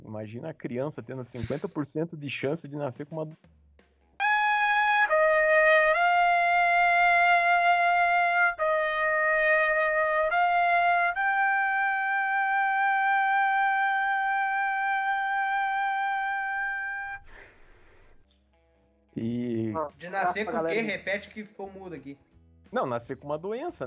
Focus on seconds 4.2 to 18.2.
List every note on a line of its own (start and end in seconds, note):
4.20 5.07 G#5
5.09 5.94 D#5
5.94 8.55 F5
8.58 10.30 D#5
10.30 11.14 F5
11.14 17.23 G5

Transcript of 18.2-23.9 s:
E. De nascer com o quê? Repete que ficou mudo aqui. Não, nascer com uma doença,